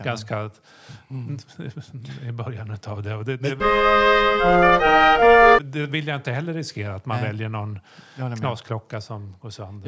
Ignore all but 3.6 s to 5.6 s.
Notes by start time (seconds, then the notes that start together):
3.60 G#3 G#4 C5 D#5
4.39 F3 F5
4.61 D5
4.79 D#3 A#4 D#5 G5
5.17 A#3 D5 F5
5.40 G#4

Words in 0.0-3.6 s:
Ganska i början utav det. Och det, det.